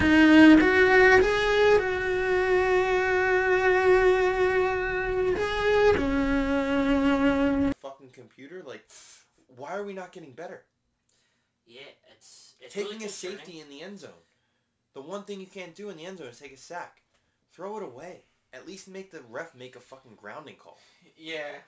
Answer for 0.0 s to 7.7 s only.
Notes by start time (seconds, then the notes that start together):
0.00 D#4
0.60 F#4
1.20 G#4
1.78 F#4
5.36 G#4
5.96 C#4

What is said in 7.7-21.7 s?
fucking computer? Like, why are we not getting better? Yeah, it's it's Taking really a safety in the end zone. The one thing you can't do in the end zone is take a sack. Throw it away. At least make the ref make a fucking grounding call. Yeah,